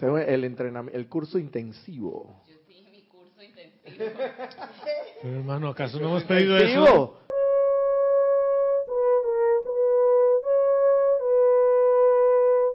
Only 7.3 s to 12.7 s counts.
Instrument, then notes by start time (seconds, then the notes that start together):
horn
7.30 C#5
8.87 B4
9.23 A#4
9.65 B4
10.43 C#5
11.19 B4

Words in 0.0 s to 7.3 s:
El entrenamiento, el curso intensivo. Yo sí, mi curso intensivo. Pero hermano, ¿acaso no hemos pedido eso?